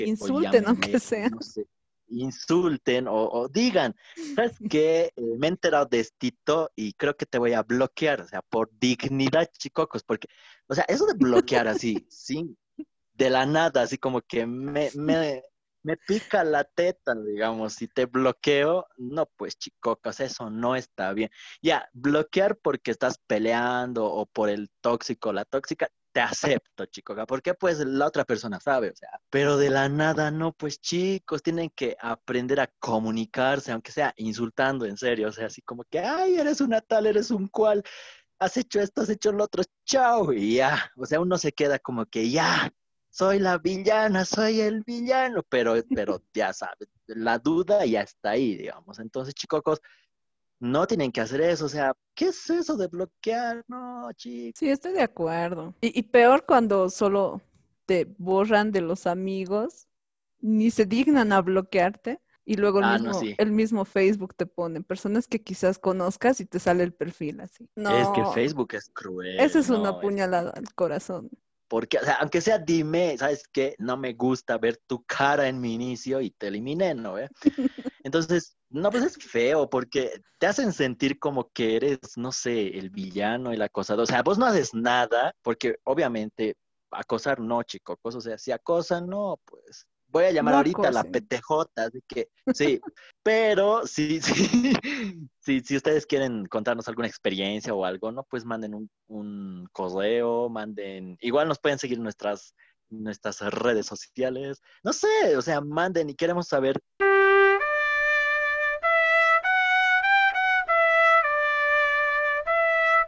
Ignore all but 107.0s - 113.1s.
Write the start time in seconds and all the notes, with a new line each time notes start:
107.00 G4
107.59 D5
108.82 E5
109.43 F#5
110.02 G5
110.33 F#5
110.67 E5
111.23 D5
112.46 E5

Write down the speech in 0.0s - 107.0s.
Insulten, aunque sea. No sé insulten o, digan, ¿sabes qué? Eh, me he enterado de esto y creo que te voy a bloquear, o sea, por dignidad, chicocos, porque, o sea, eso de bloquear así, sin, de la nada, así como que me, me, me pica la teta, digamos, si te bloqueo, no, pues chicocos, eso no está bien. Ya, bloquear porque estás peleando o por el tóxico, la tóxica, te acepto, chico, porque pues la otra persona sabe, o sea, pero de la nada no, pues chicos, tienen que aprender a comunicarse, aunque sea insultando, en serio, o sea, así como que, ay, eres una tal, eres un cual, has hecho esto, has hecho lo otro, chao, y ya, o sea, uno se queda como que ya, soy la villana, soy el villano, pero, pero ya sabes, la duda ya está ahí, digamos, entonces, chicos, no tienen que hacer eso. O sea, ¿qué es eso de bloquear? No, chicos. Sí, estoy de acuerdo. Y, peor cuando solo te borran de los amigos, ni se dignan a bloquearte. Y luego el, ah, mismo, el mismo Facebook te pone personas que quizás conozcas y te sale el perfil así. No. Es que Facebook es cruel. Esa es una puñalada al corazón. Porque, o sea, aunque sea dime, ¿sabes qué? No me gusta ver tu cara en mi inicio y te eliminé, ¿no? Entonces, no, pues es feo porque te hacen sentir como que eres, no sé, el villano, el acosador. O sea, vos no haces nada porque obviamente acosar no, chico, o sea, si acosan, no, pues voy a llamar ahorita a la PTJ, así que sí, pero sí, sí, sí, si ustedes quieren contarnos alguna experiencia o algo, no, pues manden un, un correo, manden, igual nos pueden seguir nuestras nuestras redes sociales, no sé, o sea, manden y queremos saber